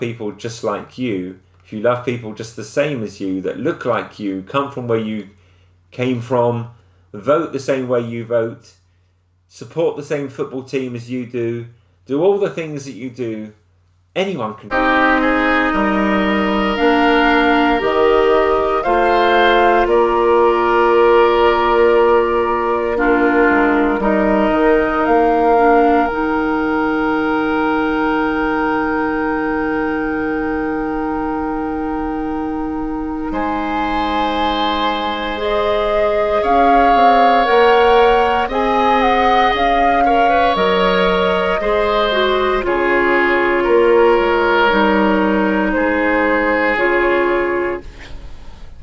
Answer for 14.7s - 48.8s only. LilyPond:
<<
  \new Staff \with { instrumentName = "flute" } { \time 4/4 \tempo 4 = 58 dis''2 f''4 dis''4 | f''4 d''2. | ais'4 dis''4 f''4 g''4~ | g''1~ |
g''2 gis''2 | dis''4 f''4 fis''4 gis''8 fis''8 | f''4 dis''2 cis''4~ | cis''2 c''4 cis''4 | }
  \new Staff \with { instrumentName = "oboe" } { \time 4/4 g'8 gis'8 ais'2. | c''4 ais'2. | f'4 ais'2.~ | ais'1~ |
ais'2 c''2~ | c''4 cis''2 dis''4~ | dis''8 cis''4. c''4 gis'4 | ais'2 gis'2 | }
  \new Staff \with { instrumentName = "clarinet" } { \time 4/4 dis'2 d'4 g'4 | f'1 | d'4 dis'4. d'8 dis'4~ | dis'1~ |
dis'1 | gis'2 ais'4 gis'4~ | gis'8 ais'16 b'16 ais'4 gis'8 fis'8 f'4~ | f'4 dis'2 f'4 | }
  \new Staff \with { instrumentName = "bassoon" } { \time 4/4 c'4 g4 ais4 dis4 | a4 ais2.~ | ais8 gis8 g8 dis8 ais4 dis4~ | dis1~ |
dis2 gis2~ | gis4 cis'8 c'8 ais4 c'4 | cis'4 fis4 gis4 cis4 | ais8 gis8 g4 gis4 cis4 | }
>>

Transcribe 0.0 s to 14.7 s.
people just like you, if you love people just the same as you, that look like you, come from where you came from, vote the same way you vote, support the same football team as you do, do all the things that you do, anyone can